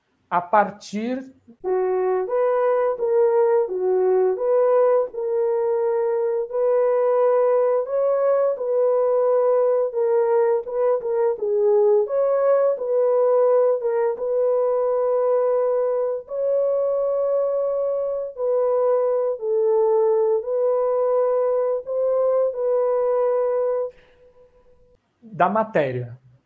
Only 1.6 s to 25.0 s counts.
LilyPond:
\new Staff \with { instrumentName = "horn" } { \time 4/4 \tempo 4 = 86 fis'4 b'4 ais'4 fis'4 | b'4 ais'2 b'4~ | b'4 cis''4 b'2 | ais'4 b'8 ais'8 gis'4 cis''4 |
b'4. ais'8 b'2~ | b'4 cis''2. | b'4. a'4. b'4~ | b'4 c''4 b'2 | }